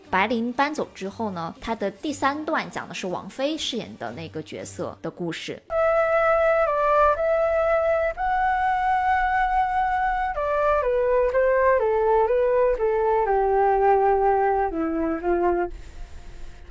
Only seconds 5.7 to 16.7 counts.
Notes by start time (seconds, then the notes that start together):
5.70 E5
6.66 D5
7.16 E5
8.16 F#5
10.35 D5
10.82 B4
11.33 C5
11.79 A4
12.27 B4
12.78 A4
13.25 G4
14.71 E4
15.21 F4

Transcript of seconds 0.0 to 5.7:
白灵搬走之后呢，他的第三段讲的是王菲饰演的那个角色的故事。